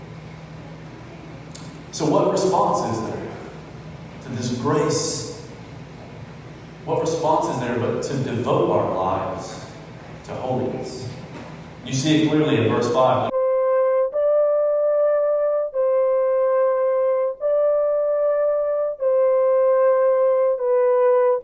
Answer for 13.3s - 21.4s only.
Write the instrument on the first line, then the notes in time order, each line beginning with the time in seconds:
horn
13.30 C5
14.12 D5
15.73 C5
17.40 D5
18.99 C5
20.58 B4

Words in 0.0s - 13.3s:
So, what response is there to this grace? What response is there but to devote our lives to holiness? You see it clearly in verse 5.